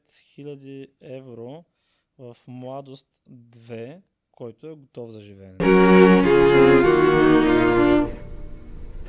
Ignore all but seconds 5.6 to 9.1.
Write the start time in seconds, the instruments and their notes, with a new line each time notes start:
5.60 cello F#3, viola C#4, violin F#4 A#4
6.22 cello C#3, violin F4 G#4
6.53 viola C4
6.83 cello D#3, viola A#3, violin F#4
7.18 violin D#4
7.44 cello A#2, violin F4
7.75 violin D4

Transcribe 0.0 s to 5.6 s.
хиляди евро в младост 2, който е готов за живеене.